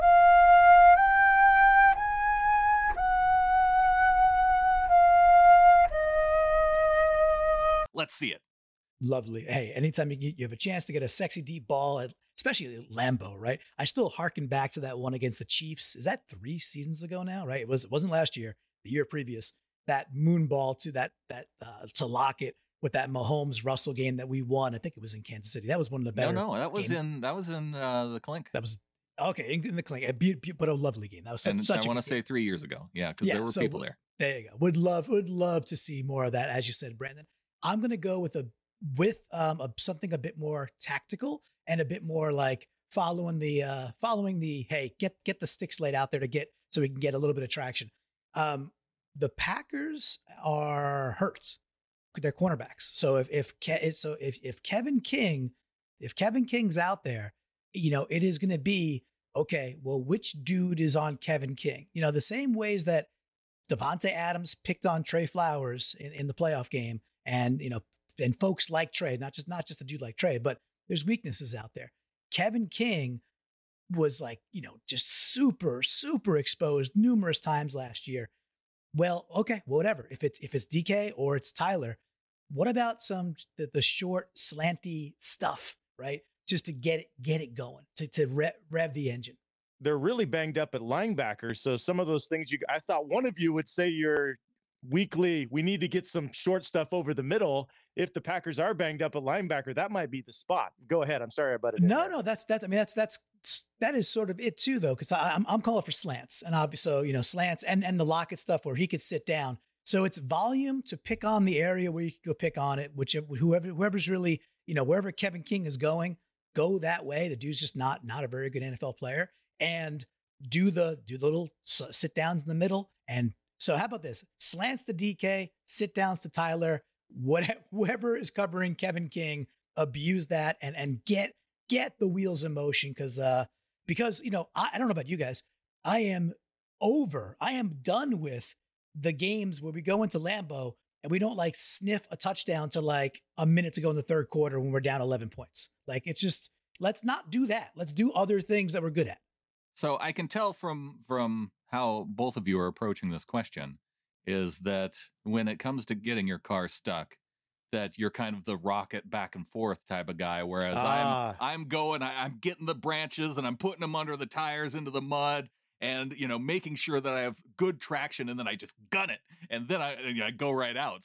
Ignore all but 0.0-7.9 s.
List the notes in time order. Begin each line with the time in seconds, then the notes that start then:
0.00 F5
0.96 G5
1.95 G#5
2.96 F#5
4.88 F5
5.90 D#5